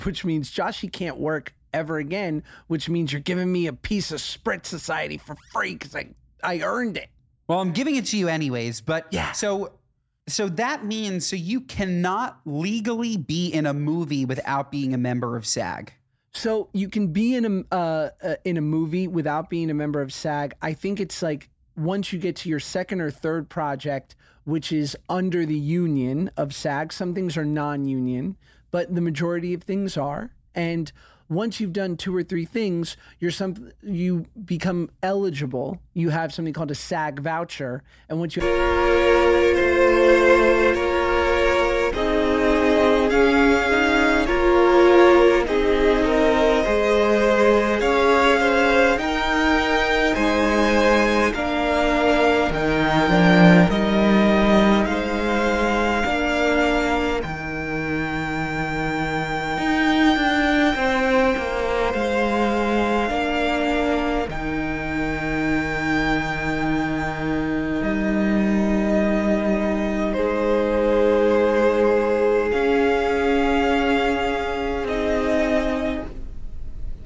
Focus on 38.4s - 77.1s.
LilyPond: <<
  \new Staff \with { instrumentName = "violin" } { \time 4/4 \tempo 4 = 51 cis''4 c''4 cis''4 dis''4 | f''4 cis''4 dis''2 | f''4 g''4 gis''4 f''4 | g''4 dis''4 f''2 |
g''1 | f''2 g''2~ | g''4 dis''2 c''4~ | c''4 f''2 dis''4 | }
  \new Staff \with { instrumentName = "violin" } { \time 4/4 ais'4 c''4 ais'4 gis'4~ | gis'4 ais'4 gis'8 ais'8 c''4 | cis''8 c''8 ais'4 c''4 ais'4~ | ais'2 c''4 ais'4~ |
ais'2. c''4~ | c''4 ais'2.~ | ais'2. gis'4~ | gis'1 | }
  \new Staff \with { instrumentName = "viola" } { \time 4/4 f'2. dis'4 | cis'8 dis'8 f'4 dis'4 gis'4~ | gis'4 dis'2 d'4 | dis'8 d'8 dis'2 d'4 |
dis'1~ | dis'4 d'4 dis'2~ | dis'1~ | dis'4 cis'2 dis'4 | }
  \new Staff \with { instrumentName = "cello" } { \time 4/4 ais4 a4 ais4 c'4 | cis'4 ais4 c'4 gis4 | cis'4 dis'4 gis4 ais4 | dis8 f8 g4 gis4 ais4 |
dis2 dis'8 d'8 c'8 ais8 | gis4 ais4 dis2~ | dis4 g2 gis4~ | gis4 cis'2 c'4 | }
>>